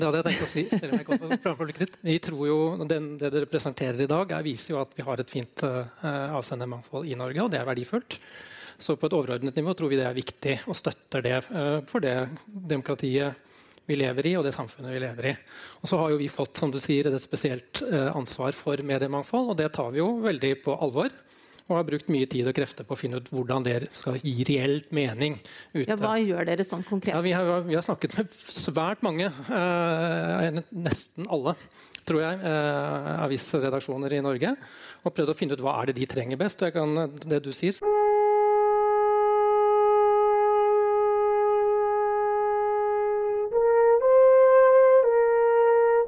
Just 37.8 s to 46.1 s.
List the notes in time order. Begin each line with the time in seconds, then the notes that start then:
37.82 G#4
43.51 A#4
44.01 C5
45.03 A#4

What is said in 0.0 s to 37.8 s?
det hadde jeg tenkt å si. Vi tror jo, den, Det dere presenterer i dag, er, viser jo at vi har et fint uh, avsendermangfold i Norge, og det er verdifullt. Så på et overordnet nivå tror vi det er viktig, og støtter det uh, for det demokratiet vi lever i, og det samfunnet vi lever i. Og så har jo vi fått som du sier, et spesielt eh, ansvar for mediemangfold, og det tar vi jo veldig på alvor. Og har brukt mye tid og krefter på å finne ut hvordan det skal gi reelt mening. ute. Ja, hva gjør dere sånn konkret? Ja, vi, har, vi, har, snakket med svært mange, eh, nesten alle, tror jeg, eh, avisredaksjoner i Norge. Og prøvd å finne ut hva er det de trenger best. Og kan, det du sier,